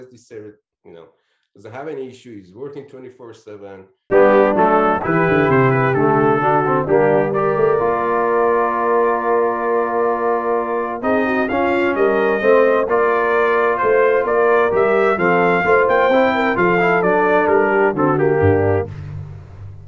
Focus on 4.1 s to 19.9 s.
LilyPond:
<<
  \new Staff \with { instrumentName = "trumpet" } { \time 4/4 \tempo 4 = 130 g'4 a'4 b'4 c''8 b'8 | a'2 g'4 d''4~ | d''1~ | d''2. dis''4 |
f''4 dis''2 d''4~ | d''4 c''4 d''4 e''4 | f''4. g''4. f''4 | d''4 ais'4 a'8 g'4. | }
  \new Staff \with { instrumentName = "horn" } { \time 4/4 d'2 g'2~ | g'4 fis'4 d'4 ais'4~ | ais'1~ | ais'2. gis'8 fis'8 |
f'4 ais'4 c''4 ais'4~ | ais'4 c''4 ais'2 | a'4 c''4. ais'8 a'4~ | a'4. g'8 fis'4 d'4 | }
  \new Staff \with { instrumentName = "trombone" } { \time 4/4 b4 a4 e'2 | a4 d'8 c'8 ais4 g'4 | f'1~ | f'2. dis'4 |
cis'2 c'4 f'4~ | f'2. g'4 | c'4 f'4 e'4 f'8 e'8 | d'2 c'8 ais4. | }
  \new Staff \with { instrumentName = "tuba" } { \time 4/4 g4 fis4 e8 d8 c4 | d2 g4. a8 | ais1~ | ais2. c'4 |
cis'4 g4 a4 ais4~ | ais4 a4 ais4 g4 | f4 a8 ais8 c'4 f4 | fis4 g4 d4 g,4 | }
>>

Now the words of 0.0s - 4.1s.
as the server, you know, doesn't have any issue, is working 24-7,